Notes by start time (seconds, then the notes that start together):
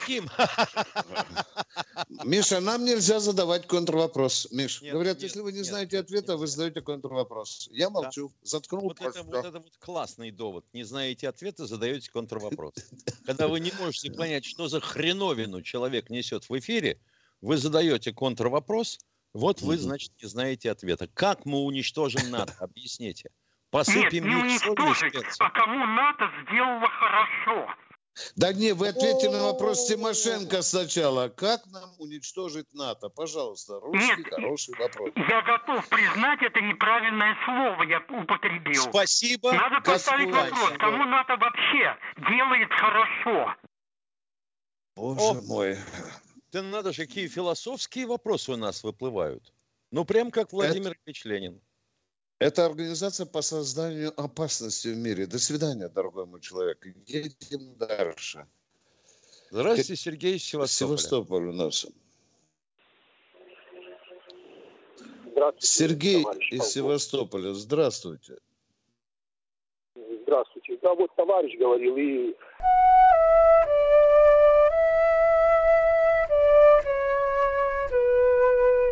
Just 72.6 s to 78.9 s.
72.60 F#5
73.11 E5
73.65 D5
74.69 E5
76.28 D5
76.84 C#5
77.90 B4